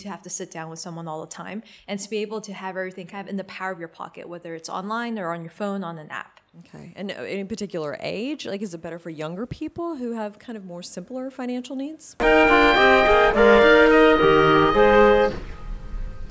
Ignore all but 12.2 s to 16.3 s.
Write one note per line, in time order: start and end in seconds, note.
12.20 12.49 D#4
12.20 12.48 D#4
12.20 12.74 A#4
12.20 13.34 G5
12.48 12.76 D4
12.48 12.75 F4
12.74 13.05 C4
12.74 13.03 G4
12.74 13.30 D#5
13.05 13.34 A#3
13.05 13.33 G#4
13.33 13.61 G#3
13.33 14.19 A#4
13.33 13.89 D5
13.33 13.90 F5
13.61 14.17 D#4
13.90 15.30 D#5
13.90 14.15 D#5
14.15 14.74 G4
14.15 14.71 A#4
14.22 14.74 D#3
14.74 15.30 G#3
14.74 15.30 G#4
14.74 15.30 C5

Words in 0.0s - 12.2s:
to have to sit down with someone all the time, and to be able to have everything kind of in the power of your pocket, whether it's online or on your phone on an app. Okay. And any particular age? Like, is it better for younger people who have kind of more simpler financial needs,